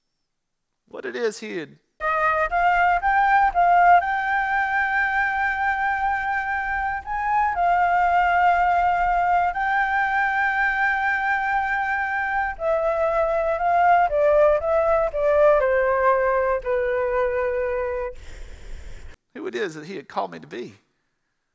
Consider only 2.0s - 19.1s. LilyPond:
\new Staff \with { instrumentName = "flute" } { \time 4/4 \tempo 4 = 119 dis''4 f''4 g''4 f''4 | g''1~ | g''2 gis''4 f''4~ | f''2. g''4~ |
g''1~ | g''4 e''2 f''4 | d''4 e''4 d''4 c''4~ | c''4 b'2. | }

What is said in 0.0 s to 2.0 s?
what it is he had,